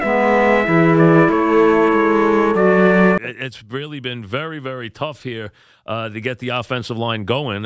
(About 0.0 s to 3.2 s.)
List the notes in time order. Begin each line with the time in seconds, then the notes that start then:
0.00 G#3 B3 B4 E5
0.64 E3 E4 G#4
0.98 D5
1.28 A3 A4 C#5
1.92 G#3
2.54 F#3 F#4 D5